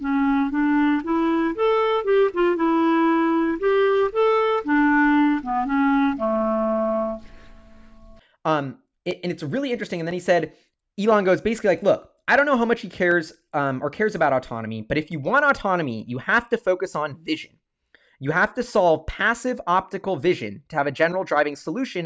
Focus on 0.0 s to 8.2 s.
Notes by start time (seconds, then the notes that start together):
0.00 C#4
0.50 D4
1.03 E4
1.55 A4
2.04 G4
2.33 F4
2.55 E4
3.59 G4
4.12 A4
4.64 D4
5.42 B3
5.65 C#4
6.16 A3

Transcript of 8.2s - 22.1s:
um, it, and it's really interesting. And then he said, Elon goes basically like, look, I don't know how much he cares um, or cares about autonomy, but if you want autonomy, you have to focus on vision. You have to solve passive optical vision to have a general driving solution.